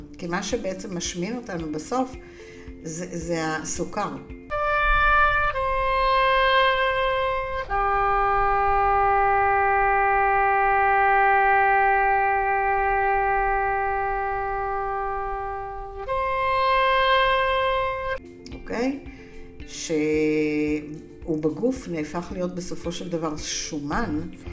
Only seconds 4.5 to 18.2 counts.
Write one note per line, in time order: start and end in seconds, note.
4.50 5.53 D5
5.53 7.64 C5
7.68 16.06 G4
16.06 18.17 C5